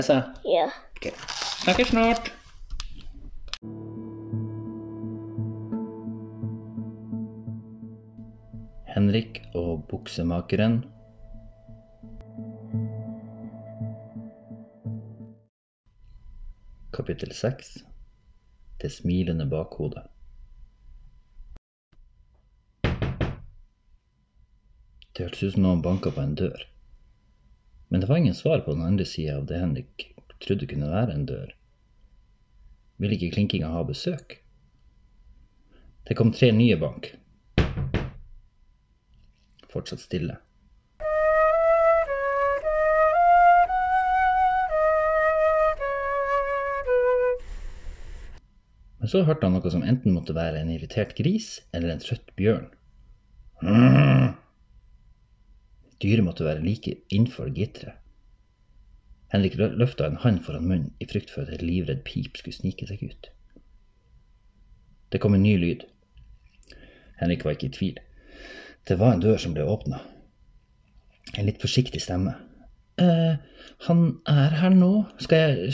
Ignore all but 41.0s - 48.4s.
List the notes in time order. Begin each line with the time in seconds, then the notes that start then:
41.00 D#5
41.51 E5
42.06 C#5
42.62 D#5
43.13 F5
43.66 F#5
44.68 D#5
45.78 C#5
46.85 B4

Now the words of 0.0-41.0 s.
lese? Ja. Ok. Snakkes snart. Henrik og buksemakeren. Kapittel 6 Det smilende bakhodet. Det hørtes ut som noen banka på en dør. Men det var ingen svar på den andre sida av det Henrik trodde kunne være en dør. Ville ikke klinkinga ha besøk? Det kom tre nye bank. Fortsatt stille.